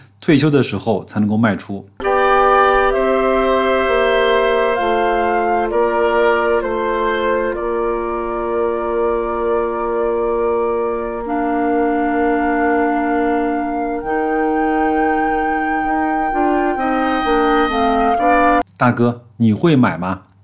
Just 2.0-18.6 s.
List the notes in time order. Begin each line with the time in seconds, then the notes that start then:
2.00 B3 G4 D5 G5
2.91 C4 C5 E5
3.87 A#3
4.75 A3 F4 F5
5.69 A#3 A#4 D5
6.61 A3 C5
7.54 A#3 A#4 D5
11.25 D4 F5
14.00 D#3 D#4 G5
15.84 D#4
16.32 D4 F4
16.75 C4 D#4 D#5
17.24 A#3 D4
17.68 A3 C4 F5
18.18 B3 D4 D5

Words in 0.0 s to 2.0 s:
退休的时候才能够卖出。